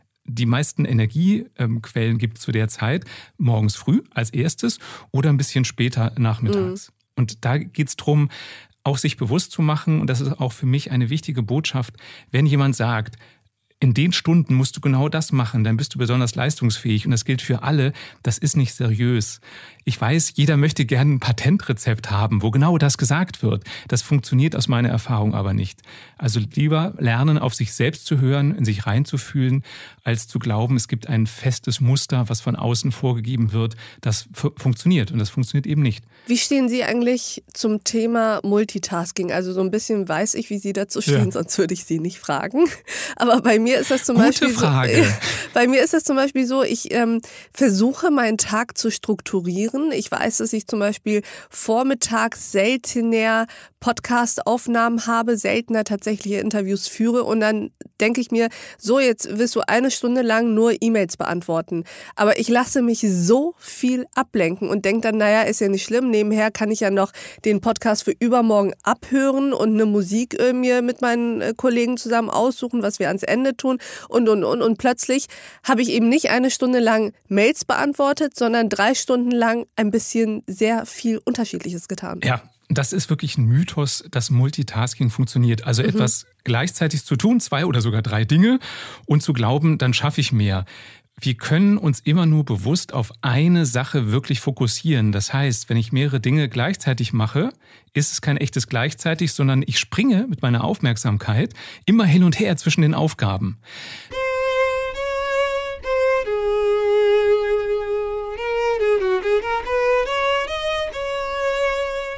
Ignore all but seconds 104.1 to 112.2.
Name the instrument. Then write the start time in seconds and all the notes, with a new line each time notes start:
violin
104.12 C5
104.94 C#5
105.83 C5
106.25 G#4
108.37 A#4
108.79 G#4
109.00 F#4
109.22 G#4
109.42 A#4
109.65 B4
110.05 C#5
110.47 D#5
110.92 C#5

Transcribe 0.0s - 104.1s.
die meisten Energiequellen gibt zu der Zeit, morgens früh als erstes oder ein bisschen später nachmittags. Mhm. Und da geht es darum, auch sich bewusst zu machen, und das ist auch für mich eine wichtige Botschaft, wenn jemand sagt, in den Stunden musst du genau das machen, dann bist du besonders leistungsfähig und das gilt für alle. Das ist nicht seriös. Ich weiß, jeder möchte gerne ein Patentrezept haben, wo genau das gesagt wird. Das funktioniert aus meiner Erfahrung aber nicht. Also lieber lernen, auf sich selbst zu hören, in sich reinzufühlen, als zu glauben, es gibt ein festes Muster, was von außen vorgegeben wird. Das funktioniert und das funktioniert eben nicht. Wie stehen Sie eigentlich zum Thema Multitasking? Also so ein bisschen weiß ich, wie Sie dazu stehen, ja. sonst würde ich Sie nicht fragen. Aber bei mir ist das zum Gute Beispiel Frage. So, bei mir ist das zum Beispiel so, ich ähm, versuche meinen Tag zu strukturieren. Ich weiß, dass ich zum Beispiel vormittags seltener Podcast-Aufnahmen habe, seltener tatsächliche Interviews führe und dann denke ich mir, so jetzt wirst du eine Stunde lang nur E-Mails beantworten. Aber ich lasse mich so viel ablenken und denke dann, naja, ist ja nicht schlimm. Nebenher kann ich ja noch den Podcast für übermorgen abhören und eine Musik äh, mir mit meinen äh, Kollegen zusammen aussuchen, was wir ans Ende tun und, und, und. Und plötzlich habe ich eben nicht eine Stunde lang Mails beantwortet, sondern drei Stunden lang ein bisschen sehr viel Unterschiedliches getan. Ja, das ist wirklich ein Mythos, dass Multitasking funktioniert. Also mhm. etwas gleichzeitig zu tun, zwei oder sogar drei Dinge und zu glauben, dann schaffe ich mehr. Wir können uns immer nur bewusst auf eine Sache wirklich fokussieren. Das heißt, wenn ich mehrere Dinge gleichzeitig mache, ist es kein echtes gleichzeitig, sondern ich springe mit meiner Aufmerksamkeit immer hin und her zwischen den Aufgaben.